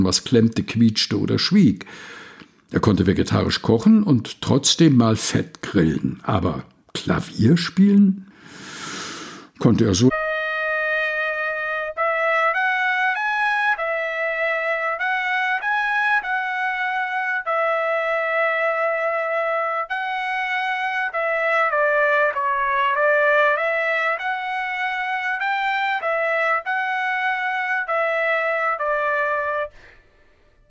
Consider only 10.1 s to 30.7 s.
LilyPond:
\new Staff \with { instrumentName = "trumpet" } { \time 4/4 \tempo 4 = 98 dis''2. e''4 | fis''4 gis''4 e''2 | fis''4 gis''4 fis''2 | e''1 |
fis''2 e''4 d''4 | cis''4 d''4 e''4 fis''4~ | fis''4 g''4 e''4 fis''4~ | fis''4 e''4. d''4. | }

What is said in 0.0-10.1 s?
was klemmte, quietschte oder schwieg, er konnte vegetarisch kochen und trotzdem mal Fett grillen, aber Klavier spielen? Konnte er so